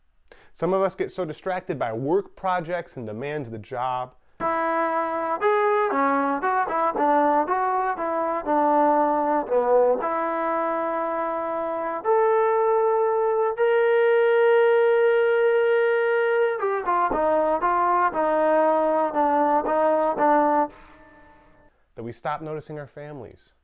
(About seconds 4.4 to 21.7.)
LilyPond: \new Staff \with { instrumentName = "trombone" } { \time 4/4 \tempo 4 = 118 e'2 gis'4 cis'4 | fis'8 e'8 d'4 fis'4 e'4 | d'2 b4 e'4~ | e'2. a'4~ |
a'2 ais'2~ | ais'1 | g'8 f'8 dis'4 f'4 dis'4~ | dis'4 d'4 dis'4 d'4 | }